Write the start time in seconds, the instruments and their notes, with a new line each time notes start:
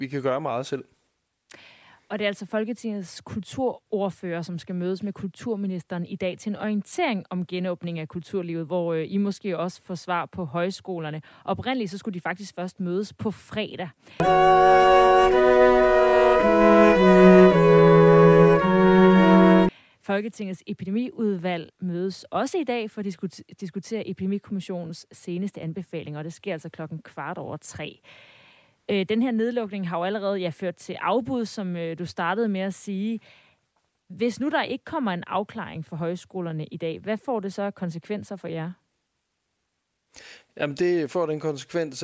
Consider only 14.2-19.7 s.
14.20 horn F#4, violin C#5, flute F#5
14.27 cello A#3
15.31 cello B3, violin B4, flute D#5
15.84 cello A#3
16.41 cello G#3, horn E4, flute E5
16.95 cello F#3, horn F#4, flute D#5
17.51 cello E3, horn G#4, flute C#5
18.59 cello F#3, horn F#4, violin A#4
19.14 horn E4